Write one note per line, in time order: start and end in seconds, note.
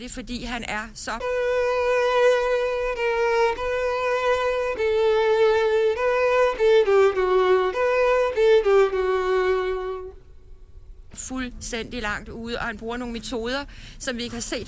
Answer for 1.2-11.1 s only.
1.20 2.95 B4
2.95 3.55 A#4
3.57 4.75 B4
4.77 5.96 A4
5.96 6.55 B4
6.58 6.86 A4
6.86 7.15 G4
7.15 7.73 F#4
7.73 8.32 B4
8.35 8.63 A4
8.63 8.92 G4
8.92 10.11 F#4